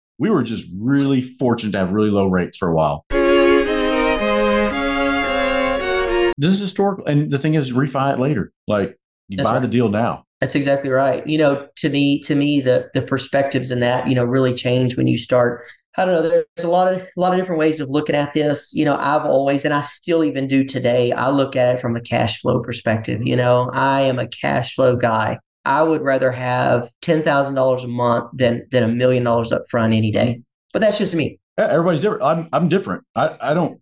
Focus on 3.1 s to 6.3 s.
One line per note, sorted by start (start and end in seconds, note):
3.11 3.65 C#4
3.11 3.64 F4
3.11 3.91 G#4
3.11 3.65 C#5
3.64 4.19 C4
3.64 4.15 D#4
3.64 4.71 D#5
3.91 4.18 A#4
4.15 4.70 G#3
4.15 5.77 G#4
4.15 4.72 C5
4.70 5.24 C#4
4.70 6.33 C#5
4.70 5.79 F5
5.25 5.79 C4
5.79 6.33 A#3
5.79 6.07 F#4
5.79 6.07 F#5
6.07 6.33 F4
6.07 6.33 A#5